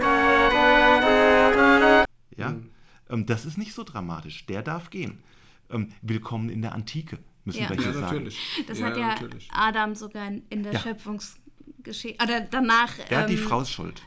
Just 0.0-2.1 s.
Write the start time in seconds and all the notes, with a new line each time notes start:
0.00 A#3 C#4 C#5 F#5
0.50 B3 D4 B4
1.01 C4 D#4 G#4
1.54 C#4 F5
1.80 D#4 F#5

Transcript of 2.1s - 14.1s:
Ja, ähm, das ist nicht so dramatisch. Der darf gehen. Ähm, willkommen in der Antike, müssen Ja. wir Ja, hier sagen. natürlich. Das ja, hat ja natürlich. Adam sogar in- der Ja. Schöpfungsgeschichte, oder danach. Ja, die ähm, Frau ist schuld.